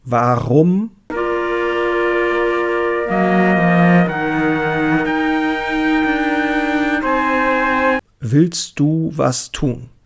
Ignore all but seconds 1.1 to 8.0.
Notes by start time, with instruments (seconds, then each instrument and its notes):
1.10 cello A#3, clarinet F4, trumpet A#4 D5
3.05 cello F#3, clarinet A#3, trumpet D#5
3.57 cello F3
4.07 cello D#3, clarinet D#4, trumpet F#5
5.05 cello D#4, trumpet G5
6.04 cello D4
7.01 cello C4, trumpet C5 G#5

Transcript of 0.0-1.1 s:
Warum